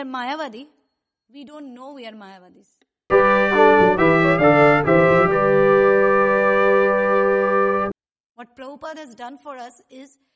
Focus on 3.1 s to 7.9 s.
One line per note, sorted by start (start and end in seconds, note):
3.10 3.76 G3
3.10 3.53 G4
3.10 3.54 B4
3.10 3.97 D5
3.53 3.97 D4
3.53 3.98 A4
3.79 3.97 F#3
3.97 4.38 E3
3.97 4.40 G4
3.97 4.21 B4
3.97 4.38 E5
4.21 4.38 C#5
4.38 4.82 D3
4.38 4.84 A4
4.38 4.82 D5
4.38 4.82 F5
4.84 5.07 E3
4.84 7.91 G4
4.84 5.30 C5
4.84 5.30 E5
5.09 5.26 F3
5.26 7.88 G3
5.26 7.92 B4
5.26 7.92 D5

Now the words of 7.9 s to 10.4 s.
What Prabhupada has done for us is,